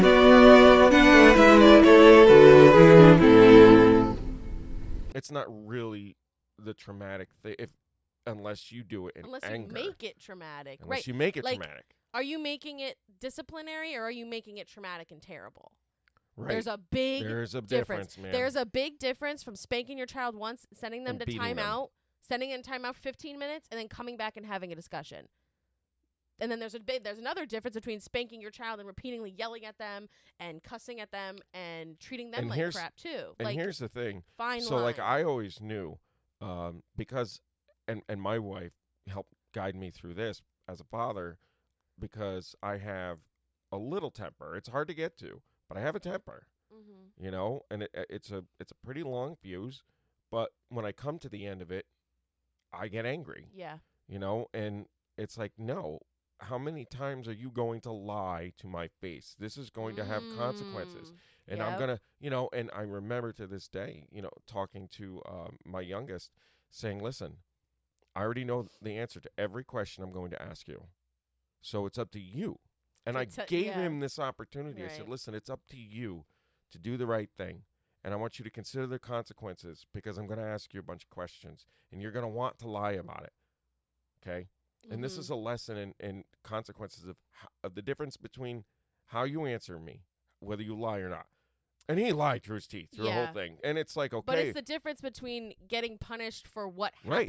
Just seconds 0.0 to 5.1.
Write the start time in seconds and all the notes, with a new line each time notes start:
0.00 B3 F#4 D5
0.90 D4 B4 F#5
1.12 A3
1.33 G#3 E4 E5
1.59 D5
1.83 A3 A4 C#5
2.26 D3 F#4 B4
2.71 E3 E4 G#4
2.98 D4
3.19 A2 C4 E4 A4